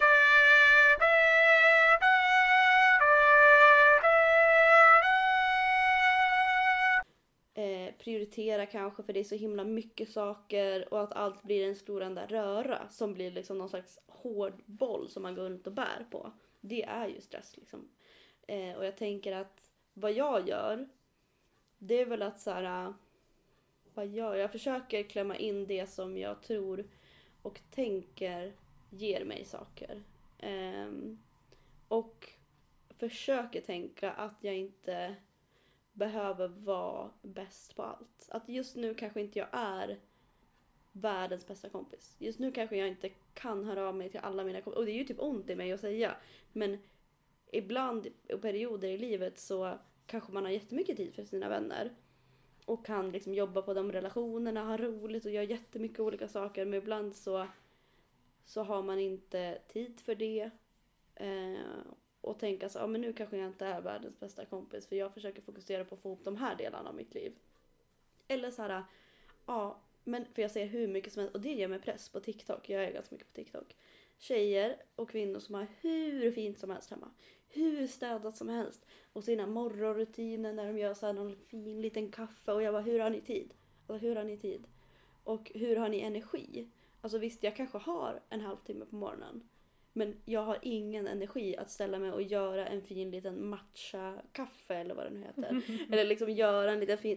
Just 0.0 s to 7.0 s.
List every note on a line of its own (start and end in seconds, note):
0.00 0.98 D5
1.00 2.00 E5
2.00 3.00 F#5
3.00 4.00 D5
4.02 5.01 E5
5.01 7.01 F#5